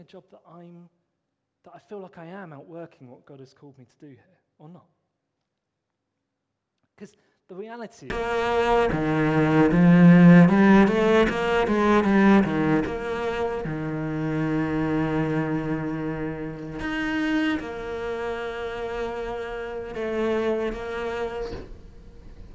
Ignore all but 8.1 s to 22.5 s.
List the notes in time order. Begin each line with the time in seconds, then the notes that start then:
8.10 A#3
8.92 D#3
9.71 F3
10.49 G3
10.87 A3
11.29 A#3
11.67 G#3
12.04 G3
12.44 D#3
12.85 A#3
13.64 D#3
16.79 D#4
17.60 A#3
19.95 A3
20.72 A#3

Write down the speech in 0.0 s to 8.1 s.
a job that I'm that I feel like I am outworking what God has called me to do here or not? Because the reality